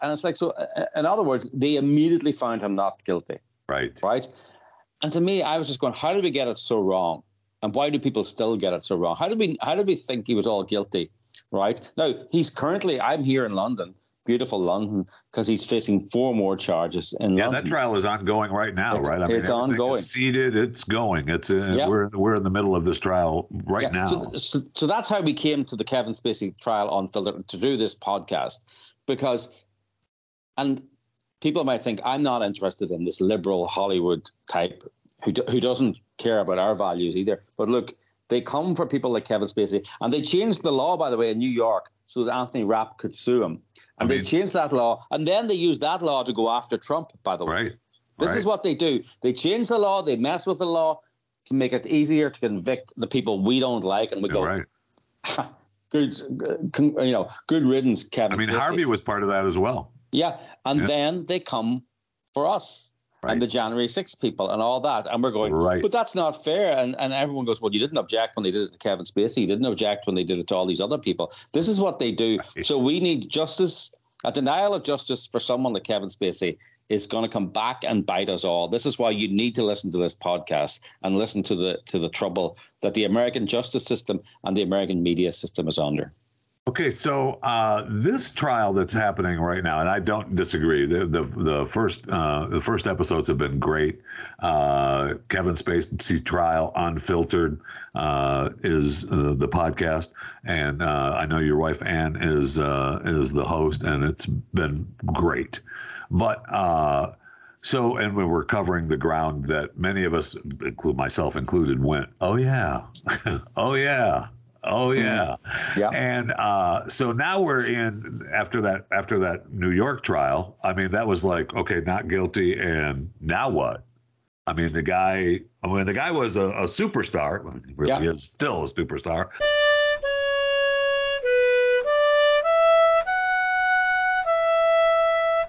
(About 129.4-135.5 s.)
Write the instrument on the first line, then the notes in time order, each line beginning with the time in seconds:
clarinet
129.40 D5
130.02 C#5
131.23 B4
131.84 D5
132.42 E5
133.05 F#5
134.24 E5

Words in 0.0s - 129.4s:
And it's like so. In other words, they immediately found him not guilty. Right. Right. And to me, I was just going, how did we get it so wrong? And why do people still get it so wrong? How did we? How did we think he was all guilty? Right now, he's currently. I'm here in London beautiful London because he's facing four more charges in yeah, London. that trial is ongoing right now, it's, right? I mean, it's ongoing. Seated, it's going. It's uh, yeah. we're we're in the middle of this trial right yeah. now. So, so, so, that's how we came to the Kevin Spacey trial on filter to do this podcast because, and people might think I'm not interested in this liberal Hollywood type who who doesn't care about our values either. But look, they come for people like Kevin Spacey, and they changed the law, by the way, in New York so that Anthony Rapp could sue him. And I mean, they changed that law, and then they used that law to go after Trump, by the way. Right. This right. is what they do. They change the law, they mess with the law to make it easier to convict the people we don't like, and we go, right. good, you know, good riddance, Kevin. I mean, Harvey was part of that as well. Yeah, and yeah. then they come for us right. and the January 6th people and all that. And we're going, right. but that's not fair. And, and everyone goes, well, you didn't object when they did it to Kevin Spacey. You didn't object when they did it to all these other people. This is what they do. Right. So we need justice. A denial of justice for someone like Kevin Spacey is going to come back and bite us all. This is why you need to listen to this podcast and listen to the to the trouble that the American justice system and the American media system is under. Okay, so uh, this trial that's happening right now, and I don't disagree. The the, the first uh, the first episodes have been great. Uh, Kevin Spacey trial unfiltered uh, is uh, the podcast, and uh, I know your wife Anne is is the host, and it's been great. But So, and we're covering the ground that many of us, include myself included, went, oh yeah, oh yeah, oh yeah, mm-hmm. yeah. And uh, so now we're in after that after that New York trial. I mean, that was like okay, not guilty, and now what? I mean, the guy. I mean, the guy was a, a superstar. He really yeah. is still a superstar.